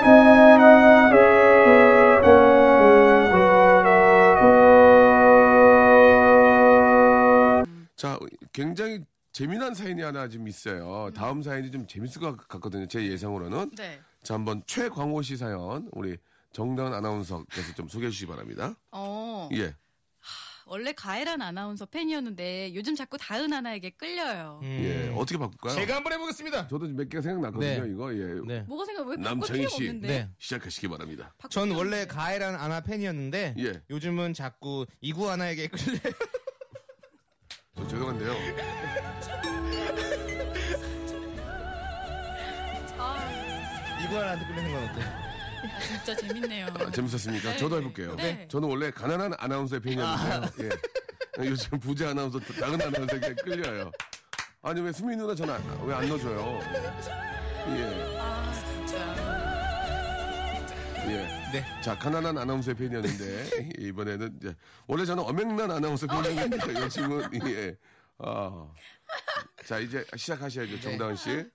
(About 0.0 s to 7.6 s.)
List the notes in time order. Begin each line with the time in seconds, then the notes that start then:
0.00 C4 D#4 D#5 G#5
0.58 F#5
1.10 C#4 G#4 C#5 E5
1.64 B3
2.20 A#3 C#4 F#5
2.78 G#3
3.30 F#3 F#4 B4
3.83 A#4 E5
4.35 B3 B4 D#5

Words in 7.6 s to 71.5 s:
자, 굉장히 재미난 사연이 하나 좀 있어요. 다음 사연이 좀 재밌을 것 같거든요. 제 예상으로는. 네. 자, 한번 최광호 씨 사연 우리 정다은 아나운서께서 좀 소개해 주시기 바랍니다. 어. 예. 원래 가해란 아나운서 팬이었는데 요즘 자꾸 다은 아나에게 끌려요. 예. 어떻게 바꿀까요? 제가 한번 해보겠습니다. 저도 몇 개가 생각났거든요. 네. 이거. 예. 네. 뭐가 생각 왜 바꿀 남창희 씨. 없는데. 네. 시작하시기 바랍니다. 전 원래. 가해란 아나 팬이었는데 예. 요즘은 자꾸 이구 아나에게 끌려. 저 죄송한데요. 아, 이구 아나한테 끌리는 건 어때? 진짜 재밌네요. 아, 재밌었습니까? 저도 해볼게요. 네. 저는 원래 가난한 아나운서의 팬이었는데요. 예. 요즘 부자 아나운서, 작은 아나운서에게 끌려요. 아니, 왜 수민 누나 전화 왜안 넣어줘요? 예, 아, 진짜. 예. 네. 자, 가난한 아나운서의 팬이었는데, 이번에는 이제, 원래 저는 엄청난 아나운서 팬이었는데, 요즘은, 예. 아. 자, 이제 시작하셔야죠, 정다은 씨.